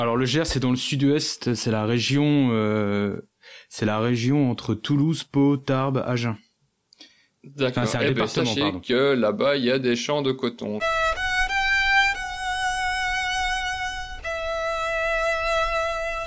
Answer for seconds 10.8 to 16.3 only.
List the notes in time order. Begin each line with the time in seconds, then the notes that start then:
10.80 E5
11.16 F#5
11.48 G5
12.14 F#5
14.23 E5